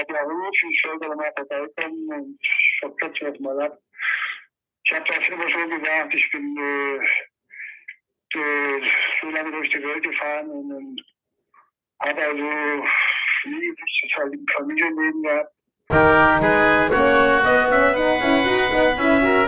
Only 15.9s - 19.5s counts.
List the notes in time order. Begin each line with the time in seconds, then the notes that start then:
15.90 D#3 D#4 G4 A#4
16.39 G#3 G#4 B4
16.91 A#3 C#4 F#4 C#5
17.44 B3 D#5
17.70 C#4 E5
17.92 D#4 B4 F#5
18.20 C#4 E4
18.43 D#4 F#4
18.70 B3 D#4
18.97 C#4 E4 E5
19.21 F#4 A#4